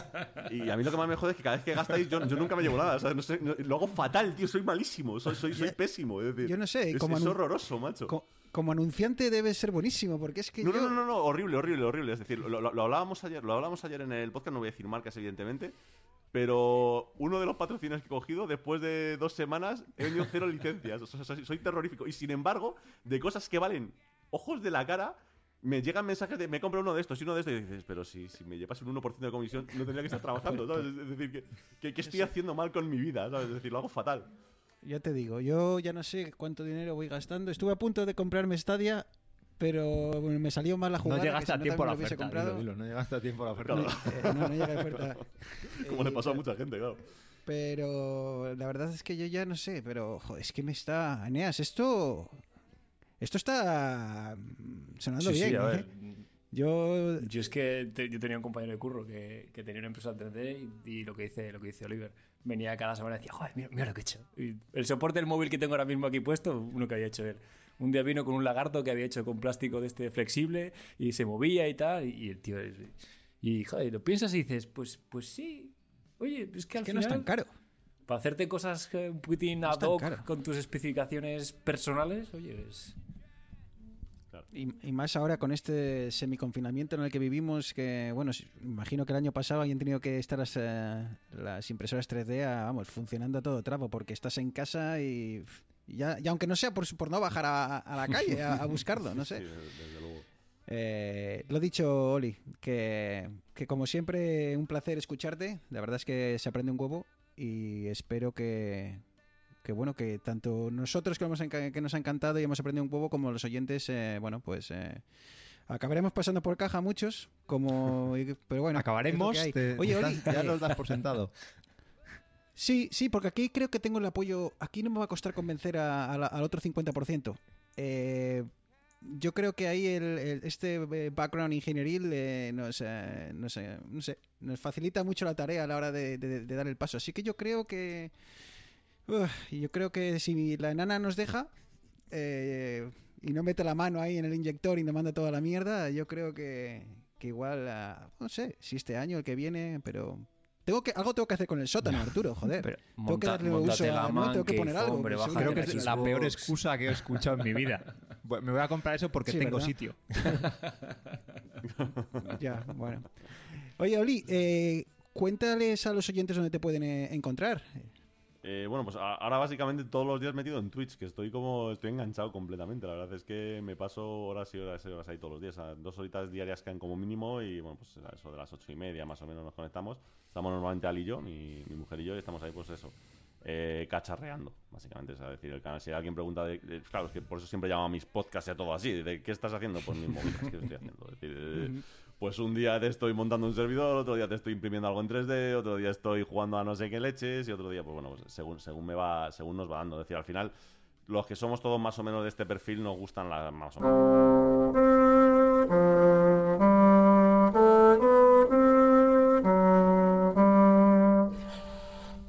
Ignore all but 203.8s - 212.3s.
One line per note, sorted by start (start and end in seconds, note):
203.80 204.72 C3
204.72 205.66 C4
205.68 206.58 F3
206.58 207.52 G3
207.52 207.98 A3
207.98 208.45 B3
208.49 209.42 C4
209.43 210.34 F#3
210.34 211.28 G3